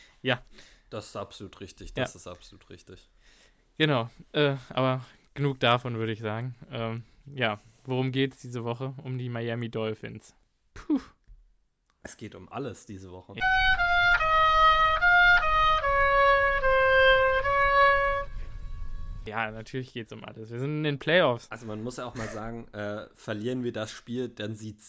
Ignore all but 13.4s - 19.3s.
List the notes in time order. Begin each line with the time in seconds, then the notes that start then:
13.40 F#5
13.77 F5
14.19 D#5
15.00 F5
15.40 D#5
15.81 C#5
16.61 C5
17.42 C#5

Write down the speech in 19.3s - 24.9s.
Ja, natürlich geht es um alles. Wir sind in den Playoffs. Also man muss ja auch mal sagen, äh, verlieren wir das Spiel, dann sieht es